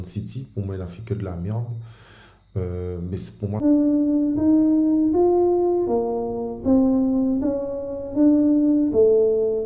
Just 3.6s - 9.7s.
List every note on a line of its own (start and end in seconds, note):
3.60 4.36 D4
4.36 5.12 D#4
5.13 5.86 F4
5.86 6.62 A#3
6.64 7.40 C4
7.41 8.14 C#4
8.14 8.90 D4
8.92 9.66 A3